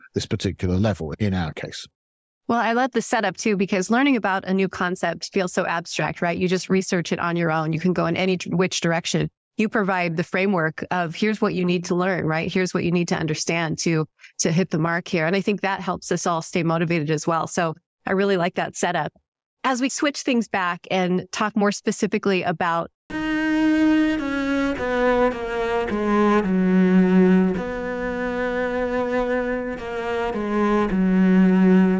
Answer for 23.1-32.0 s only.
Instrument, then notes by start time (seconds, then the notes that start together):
cello
23.10 D#4
24.19 C#4
24.78 B3
25.31 A#3
25.90 G#3
26.43 F#3
27.56 B3
29.78 A#3
30.33 G#3
30.90 F#3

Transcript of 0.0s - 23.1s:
this particular level in our case. Well, I love the setup too, because learning about a new concept feels so abstract, right? You just research it on your own. You can go in any which direction. You provide the framework of here's what you need to learn, right? Here's what you need to understand to, to hit the mark here. And I think that helps us all stay motivated as well. So I really like that setup. As we switch things back and talk more specifically about